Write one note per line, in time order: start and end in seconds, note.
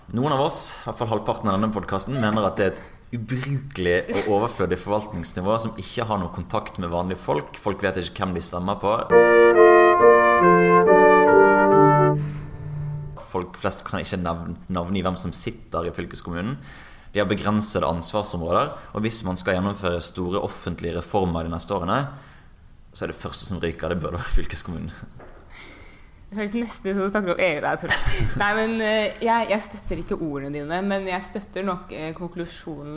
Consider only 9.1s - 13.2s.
9.10 9.53 A#3
9.10 9.97 F4
9.10 9.54 A#4
9.10 9.53 D5
9.53 9.97 A3
9.53 10.86 F4
9.53 9.97 D#5
9.98 10.39 A#3
9.98 10.41 A#4
9.98 10.41 D5
10.39 10.83 F3
10.39 11.50 A4
10.39 10.85 C5
10.86 11.30 F#3
10.86 12.17 D4
10.86 11.26 D5
11.26 11.72 G3
11.26 11.70 A#4
11.52 11.95 G4
11.70 12.16 D3
11.70 12.14 A4
11.95 12.17 F#4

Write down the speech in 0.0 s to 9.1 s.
noen av oss, i hvert fall halvparten av denne podkasten, mener at det er et ubrukelig og overflødig forvaltningsnivå som ikke har noe kontakt med vanlige folk. Folk vet ikke hvem de stemmer på.